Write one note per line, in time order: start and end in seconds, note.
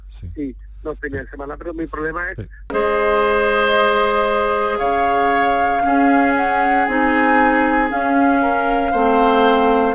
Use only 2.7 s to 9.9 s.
2.70 4.79 G#3
2.70 5.80 G#4
2.70 4.78 C5
2.70 4.78 D#5
4.78 5.83 C#3
4.78 5.82 C#5
4.78 6.33 F5
5.82 6.85 C#4
5.82 6.87 C#4
5.82 8.42 G#4
6.35 6.85 F#5
6.85 7.90 C4
6.85 7.89 D#4
6.85 7.89 G#5
7.89 8.92 C#4
7.89 8.93 C#4
7.89 9.94 F5
8.42 8.91 A#4
8.91 9.94 A3
8.91 9.94 C4
8.91 9.94 C5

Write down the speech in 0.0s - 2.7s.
Sí, no tenía semana, pero mi problema es,